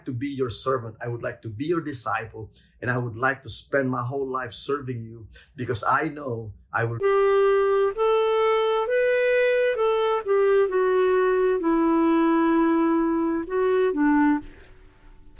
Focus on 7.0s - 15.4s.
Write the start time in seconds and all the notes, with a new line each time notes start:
7.00 G4
7.95 A4
8.87 B4
9.75 A4
10.25 G4
10.68 F#4
11.59 E4
13.47 F#4
13.92 D4